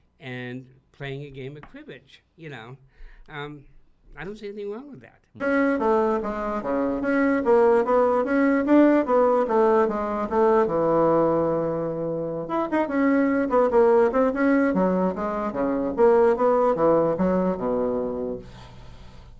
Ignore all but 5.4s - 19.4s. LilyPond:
\new Staff \with { instrumentName = "bassoon" } { \time 4/4 \tempo 4 = 148 cis'4 a4 gis4 cis4 | cis'4 ais4 b4 cis'4 | d'4 b4 a4 gis4 | a4 e2.~ |
e4. e'8 dis'8 cis'4. | b8 ais4 c'8 cis'4 fis4 | gis4 cis4 ais4 b4 | e4 fis4 b,2 | }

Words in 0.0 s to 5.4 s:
and playing a game of cribbage. You know. Um, I don't see anything wrong with that. Mm-hmm.